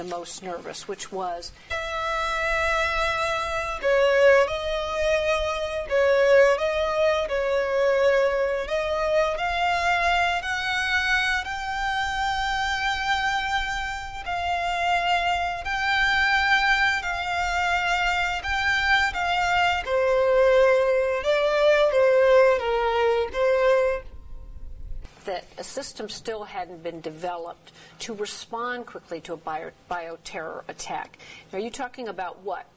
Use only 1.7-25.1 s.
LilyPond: \new Staff \with { instrumentName = "violin" } { \time 4/4 \tempo 4 = 86 e''2. cis''4 | dis''2 cis''4 dis''4 | cis''2 dis''4 f''4~ | f''8 fis''4. g''2~ |
g''2 f''2 | g''2 f''2 | g''4 f''4 c''2 | d''4 c''4 ais'4 c''4 | }